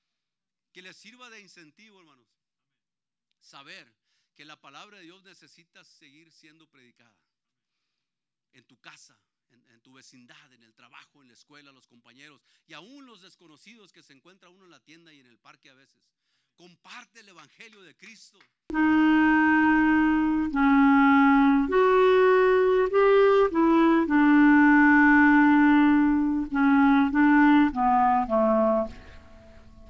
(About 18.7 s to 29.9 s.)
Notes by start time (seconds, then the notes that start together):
18.70 D#4
20.51 C#4
21.68 F#4
22.90 G4
23.50 E4
24.06 D4
26.51 C#4
27.11 D4
27.71 B3
28.27 A3